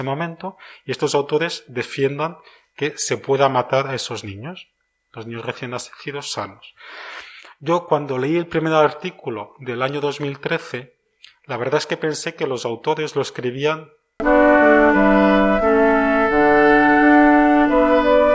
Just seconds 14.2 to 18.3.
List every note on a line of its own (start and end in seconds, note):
14.20 14.57 B3
14.20 15.58 D4
14.20 14.92 F#4
14.20 14.93 D5
14.60 14.93 A3
14.92 15.60 G3
14.92 15.61 B4
14.92 16.29 E5
15.60 16.29 A3
15.60 16.29 C#4
15.60 17.68 A4
16.29 16.98 D3
16.29 18.34 D4
16.29 17.67 F#5
17.00 17.69 D4
17.68 18.34 B3
17.68 18.34 B4
17.68 18.02 E5
18.03 18.34 D5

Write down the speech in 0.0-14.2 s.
momento y estos autores defiendan que se pueda matar a esos niños, los niños recién nacidos sanos. Yo cuando leí el primer artículo del año 2013, la verdad es que pensé que los autores lo escribían